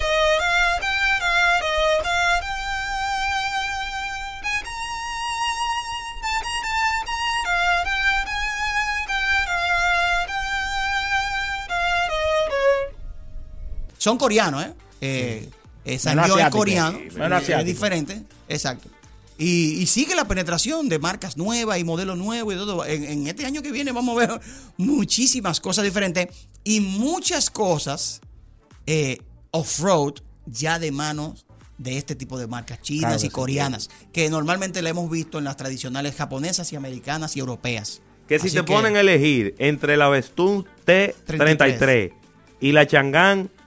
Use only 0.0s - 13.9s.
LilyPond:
\new Staff \with { instrumentName = "violin" } { \time 4/4 \tempo 4 = 149 dis''4 f''4 g''4 f''4 | dis''4 f''4 g''2~ | g''2. gis''8 ais''8~ | ais''2.~ ais''8 a''8 |
ais''8 a''4 ais''4 f''4 g''8~ | g''8 gis''2 g''4 f''8~ | f''4. g''2~ g''8~ | g''4 f''4 dis''4 cis''4 | }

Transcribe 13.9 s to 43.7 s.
Son coreanos, ¿eh? eh, eh es coreano. es diferente. Exacto. Y, sigue la penetración de marcas nuevas y modelos nuevos y todo. En, este año que viene vamos a ver muchísimas cosas diferentes y muchas cosas eh, off-road ya de manos de este tipo de marcas chinas y coreanas, que normalmente la hemos visto en las tradicionales japonesas y americanas y europeas. Que si te ponen a elegir entre la Vestun T33 y la Chang'an